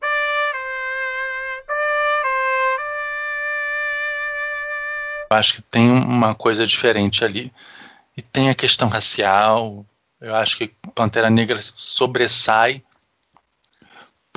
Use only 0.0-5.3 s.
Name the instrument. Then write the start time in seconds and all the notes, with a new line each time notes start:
trumpet
0.02 D5
0.53 C5
1.68 D5
2.23 C5
2.77 D5